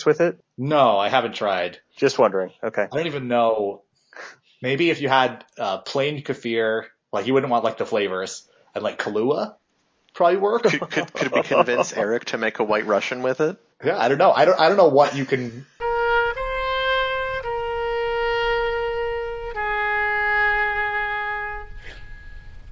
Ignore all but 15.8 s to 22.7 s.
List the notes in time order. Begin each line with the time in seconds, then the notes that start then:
15.80 A#4
16.35 C5
17.43 A#4
19.54 G#4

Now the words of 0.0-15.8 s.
with it? no, I haven't tried. Just wondering. Okay. I don't even know. Maybe if you had, uh, plain kefir, like you wouldn't want like the flavors and like Kahlua probably work. Could, could could we convince Eric to make a White Russian with it? Yeah, I don't know. I don't, I don't know what you can